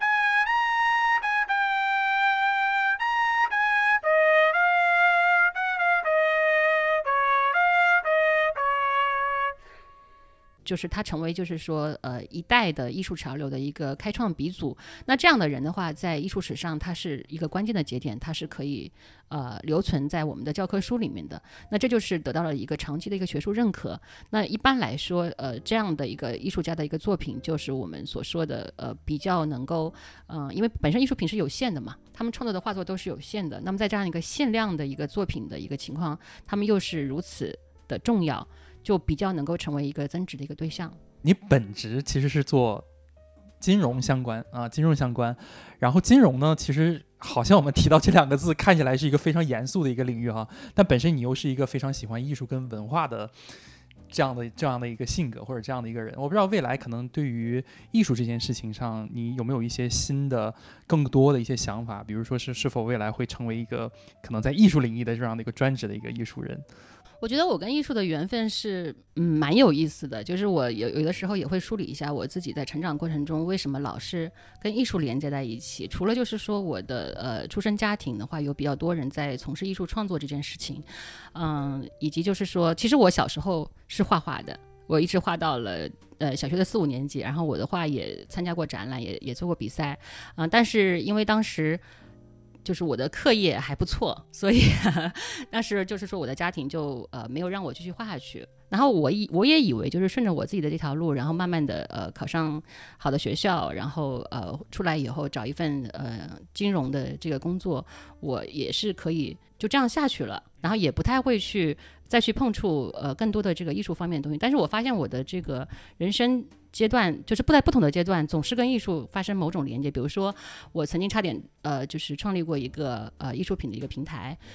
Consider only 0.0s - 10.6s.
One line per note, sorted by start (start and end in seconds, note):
0.00 0.45 G#5
0.45 1.21 A#5
1.21 1.47 G#5
1.48 2.99 G5
2.99 3.49 A#5
3.50 4.00 G#5
4.03 4.53 D#5
4.53 5.53 F5
5.54 5.78 F#5
5.78 6.03 F5
6.04 7.04 D#5
7.04 7.53 C#5
7.53 8.03 F5
8.04 8.54 D#5
8.56 9.57 C#5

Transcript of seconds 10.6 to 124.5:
就是他成为，就是说，呃，一代的艺术潮流的一个开创鼻祖。那这样的人的话，在艺术史上，他是一个关键的节点，他是可以，呃，留存在我们的教科书里面的。那这就是得到了一个长期的一个学术认可。那一般来说，呃，这样的一个艺术家的一个作品，就是我们所说的，呃，比较能够，嗯，因为本身艺术品是有限的嘛，他们创作的画作都是有限的。那么在这样一个限量的一个作品的一个情况，他们又是如此的重要。就比较能够成为一个增值的一个对象。你本职其实是做金融相关啊，金融相关。然后金融呢，其实好像我们提到这两个字，看起来是一个非常严肃的一个领域哈。但本身你又是一个非常喜欢艺术跟文化的这样的这样的一个性格或者这样的一个人。我不知道未来可能对于艺术这件事情上，你有没有一些新的、更多的一些想法？比如说是是否未来会成为一个可能在艺术领域的这样的一个专职的一个艺术人？我觉得我跟艺术的缘分是，嗯，蛮有意思的。就是我有有的时候也会梳理一下我自己在成长过程中为什么老是跟艺术连接在一起。除了就是说我的呃出生家庭的话，有比较多人在从事艺术创作这件事情，嗯，以及就是说，其实我小时候是画画的，我一直画到了呃小学的四五年级，然后我的画也参加过展览，也也做过比赛，嗯，但是因为当时。就是我的课业还不错，所以当时就是说我的家庭就呃没有让我继续画下去。然后我以我也以为就是顺着我自己的这条路，然后慢慢的呃考上好的学校，然后呃出来以后找一份呃金融的这个工作，我也是可以就这样下去了。然后也不太会去再去碰触呃更多的这个艺术方面的东西。但是我发现我的这个人生。阶段就是不在不同的阶段，总是跟艺术发生某种连接。比如说，我曾经差点呃，就是创立过一个呃艺术品的一个平台，